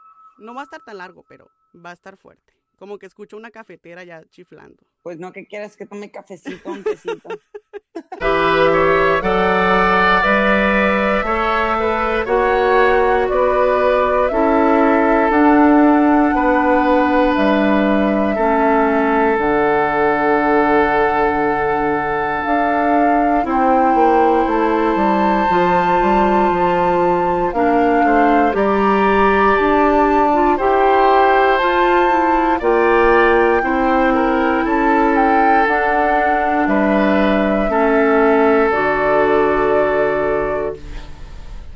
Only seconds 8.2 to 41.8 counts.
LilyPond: <<
  \new Staff \with { instrumentName = "flute" } { \time 4/4 \tempo 4 = 59 e''4 fis''4 e''2 | fis''4 d''4 e''4 fis''4~ | fis''4 e''2 fis''4~ | fis''2 f''4 g''4 |
a''2. f''4 | ais''4 a''4 g''4 a''4 | g''2 a''8 g''8 fis''4 | e''2 d''2 | }
  \new Staff \with { instrumentName = "oboe" } { \time 4/4 b'8 cis''8 d''2 cis''8 b'8 | cis''4 b'4 a'2 | b'2 a'2~ | a'2. c''4~ |
c''2. ais'8 c''8 | d''2 c''2 | d''4 c''8 ais'8 a'2 | b'4 a'2. | }
  \new Staff \with { instrumentName = "clarinet" } { \time 4/4 g'4 a'4 b'4 a'4 | fis'2 e'4 d'4~ | d'2 cis'4 d'4~ | d'2. e'4~ |
e'4 f'2 d'4 | g'4.~ g'16 f'16 g'4 f'8 e'8 | f'4 e'2 d'4~ | d'4 cis'4 fis'2 | }
  \new Staff \with { instrumentName = "bassoon" } { \time 4/4 e4 fis4 g4 a4 | ais4 b4 cis'4 d'4 | b4 g4 a4 d4~ | d2 d'4 c'8 ais8 |
a8 g8 f8 g8 f4 ais8 a8 | g4 d'4 e'4 f'4 | ais4 c'4 cis'4 d'4 | g4 a4 d2 | }
>>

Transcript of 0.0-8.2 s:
No va a estar tan largo, pero va a estar fuerte. Como que escucho una cafetera ya chiflando. Pues no, que quieres que tome cafecito, un tecito.